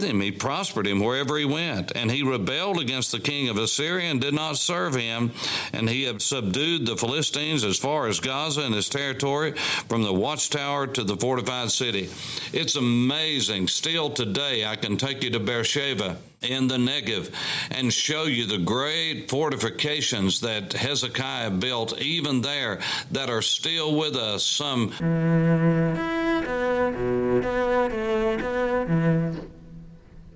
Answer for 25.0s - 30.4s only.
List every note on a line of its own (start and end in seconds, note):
25.00 25.95 E3
25.95 26.43 E4
26.45 26.93 B3
26.94 27.42 B2
27.42 27.90 B3
27.90 28.39 A3
28.40 28.86 B3
28.86 29.35 E3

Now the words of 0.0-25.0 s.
him. He prospered him wherever he went. And he rebelled against the king of Assyria and did not serve him. And he had subdued the Philistines as far as Gaza and his territory, from the watchtower to the fortified city. It's amazing. Still today, I can take you to Beersheba in the Negev and show you the great fortifications that Hezekiah built even there that are still with us some